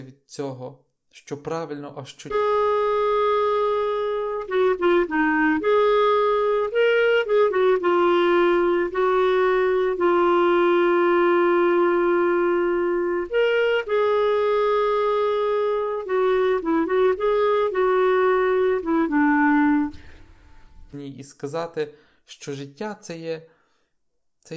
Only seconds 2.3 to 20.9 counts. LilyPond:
\new Staff \with { instrumentName = "clarinet" } { \time 4/4 \tempo 4 = 109 gis'1 | fis'8 f'8 dis'4 gis'2 | ais'4 gis'8 fis'8 f'2 | fis'2 f'2~ |
f'1 | ais'4 gis'2.~ | gis'4 fis'4 e'8 fis'8 gis'4 | fis'2 e'8 d'4. | }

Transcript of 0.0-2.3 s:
від цього, що правильно, а що